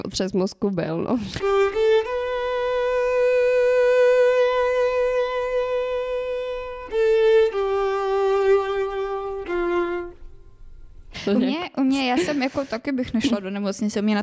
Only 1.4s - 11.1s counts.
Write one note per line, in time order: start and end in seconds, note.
1.40 1.72 G4
1.73 2.05 A4
2.05 6.89 B4
6.91 7.52 A4
7.52 9.46 G4
9.47 10.11 F4